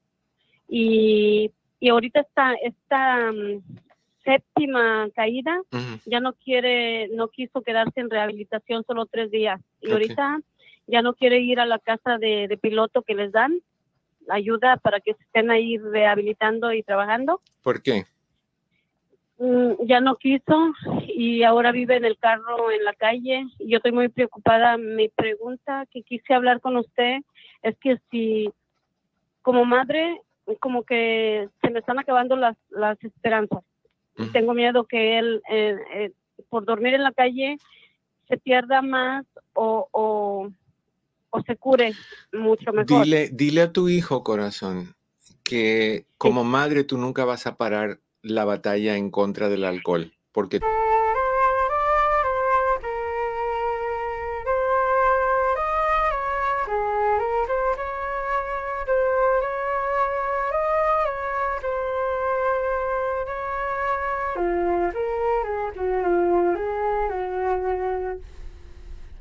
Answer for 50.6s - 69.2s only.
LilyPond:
\new Staff \with { instrumentName = "flute" } { \time 4/4 \tempo 4 = 109 a'4 c''4 d''4 c''4 | ais'2. c''4~ | c''4 dis''4 cis''4 gis'4 | ais'8 c''8 cis''2 c''4 |
cis''2 dis''4 cis''4 | c''2. cis''4~ | cis''4 f'4 ais'4 gis'8 fis'8 | f'4 gis'4 fis'2 | }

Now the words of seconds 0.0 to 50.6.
y, y ahorita está, está, mm, séptima caída, ya no quiere, no quiso quedarse en rehabilitación solo tres días. Y ahorita ya no quiere ir a la casa de, de piloto que les dan, ayuda para que se estén ahí rehabilitando y trabajando. ¿Por qué? Mm, ya no quiso y ahora vive en el carro en la calle. Yo estoy muy preocupada. Mi pregunta que quise hablar con usted es que si como madre como que se me están acabando las, las esperanzas. Ujú. Tengo miedo que él eh, eh, por dormir en la calle se pierda más o, o, o se cure mucho mejor. Dile, dile a tu hijo, corazón, que como madre tú nunca vas a parar la batalla en contra del alcohol, porque